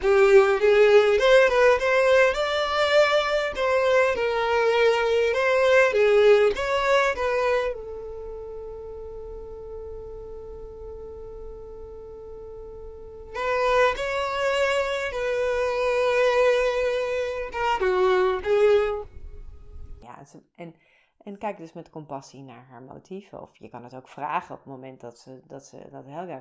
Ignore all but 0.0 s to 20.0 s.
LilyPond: \new Staff \with { instrumentName = "violin" } { \time 4/4 \tempo 4 = 101 g'4 gis'4 c''8 b'8 c''4 | d''2 c''4 ais'4~ | ais'4 c''4 gis'4 cis''4 | b'4 a'2.~ |
a'1~ | a'2~ a'8 b'4 cis''8~ | cis''4. b'2~ b'8~ | b'4. ais'8 fis'4 gis'4 | }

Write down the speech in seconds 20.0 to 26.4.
Ja, en en kijk dus met compassie naar haar motieven. Of je kan het ook vragen op het moment dat, ze, dat, ze, dat Helga